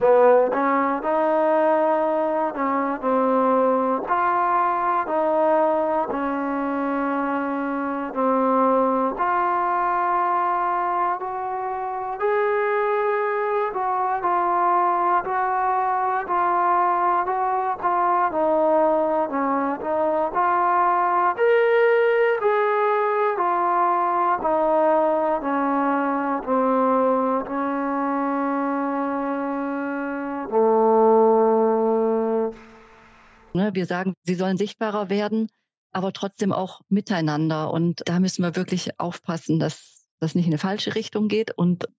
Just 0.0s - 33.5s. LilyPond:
\new Staff \with { instrumentName = "trombone" } { \time 4/4 \tempo 4 = 59 b8 cis'8 dis'4. cis'8 c'4 | f'4 dis'4 cis'2 | c'4 f'2 fis'4 | gis'4. fis'8 f'4 fis'4 |
f'4 fis'8 f'8 dis'4 cis'8 dis'8 | f'4 ais'4 gis'4 f'4 | dis'4 cis'4 c'4 cis'4~ | cis'2 a2 | }